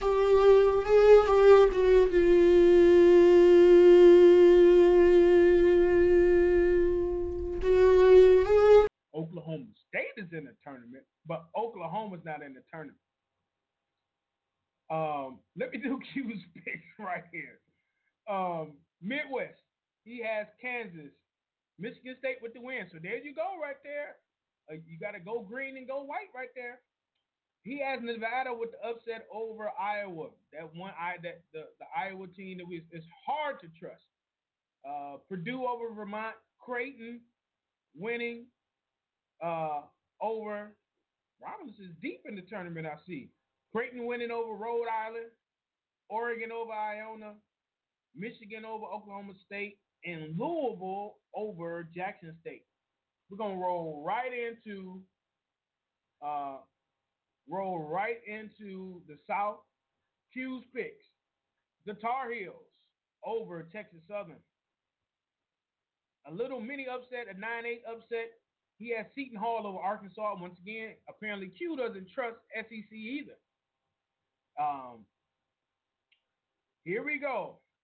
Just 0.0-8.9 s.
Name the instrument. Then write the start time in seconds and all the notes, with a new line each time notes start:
viola
0.01 G4
0.85 G#4
1.27 G4
1.72 F#4
2.10 F4
7.62 F#4
8.45 G#4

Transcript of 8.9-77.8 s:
Oklahoma State is in the tournament, but Oklahoma's not in the tournament. Um, let me do Q's picks right here. Um, Midwest, he has Kansas, Michigan State with the win. So there you go, right there. Uh, you got to go green and go white right there. He has Nevada with the upset over Iowa. That one, I that the, the Iowa team that was it's hard to trust. Uh, Purdue over Vermont, Creighton winning uh, over. Robinson is deep in the tournament. I see Creighton winning over Rhode Island, Oregon over Iona, Michigan over Oklahoma State, and Louisville over Jackson State. We're gonna roll right into uh, roll right into the South. Q's picks. The Tar Heels over Texas Southern. A little mini upset, a 9-8 upset. He has Seton Hall over Arkansas. Once again, apparently Q doesn't trust SEC either. Um, here we go.